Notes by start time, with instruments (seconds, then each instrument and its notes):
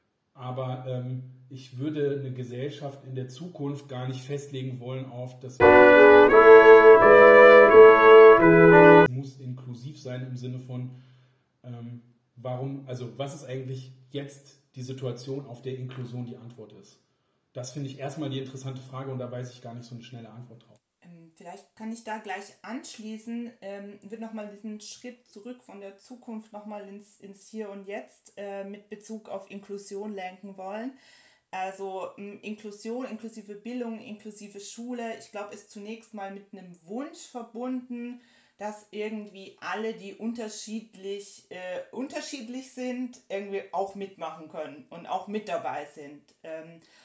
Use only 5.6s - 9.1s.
5.60 tuba B3, trombone D4, horn F#4, trumpet B4
5.95 horn G#4
6.28 tuba A3, trombone E4, horn A4, trumpet C#5
7.00 tuba G#3, horn B4, trumpet D5
7.69 tuba A3, horn A4, trumpet C#5
8.38 tuba E3, horn G#4, trumpet B4
8.71 trombone D4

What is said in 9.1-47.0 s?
muss inklusiv sein im Sinne von, ähm, warum, also was ist eigentlich jetzt die Situation, auf der Inklusion die Antwort ist? Das finde ich erstmal die interessante Frage und da weiß ich gar nicht so eine schnelle Antwort drauf. Ähm, vielleicht kann ich da gleich anschließen, ähm, wird nochmal diesen Schritt zurück von der Zukunft nochmal ins, ins Hier und Jetzt äh, mit Bezug auf Inklusion lenken wollen. Also Inklusion, inklusive Bildung, inklusive Schule, ich glaube, ist zunächst mal mit einem Wunsch verbunden, dass irgendwie alle, die unterschiedlich, äh, unterschiedlich sind, irgendwie auch mitmachen können und auch mit dabei sind. Ähm,